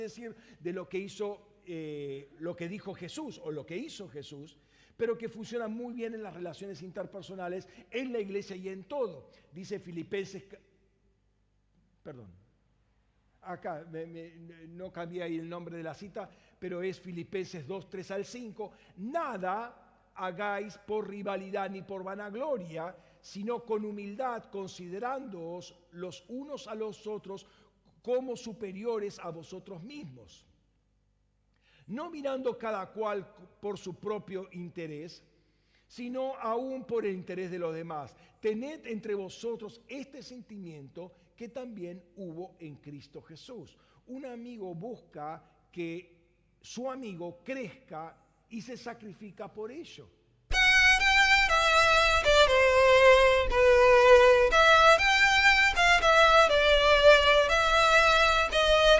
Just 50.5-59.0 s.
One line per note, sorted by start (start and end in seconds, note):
50.52 50.99 F#5
50.99 51.48 G5
51.48 52.23 E5
52.24 52.47 D5
52.47 53.47 C5
53.50 54.50 B4
54.51 54.98 E5
54.98 55.73 G5
55.75 56.00 F5
56.01 56.49 E5
56.49 57.48 D5
57.48 58.48 E5
58.51 58.99 D#5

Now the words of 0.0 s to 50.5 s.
decir, de lo que hizo, eh, lo que dijo Jesús o lo que hizo Jesús, pero que funciona muy bien en las relaciones interpersonales, en la iglesia y en todo. Dice Filipenses, perdón, acá no cambié ahí el nombre de la cita, pero es Filipenses 2, 3 al 5, nada hagáis por rivalidad ni por vanagloria, sino con humildad, considerándoos los unos a los otros como superiores a vosotros mismos. No mirando cada cual por su propio interés, sino aún por el interés de los demás. Tened entre vosotros este sentimiento que también hubo en Cristo Jesús. Un amigo busca que su amigo crezca y se sacrifica por ello.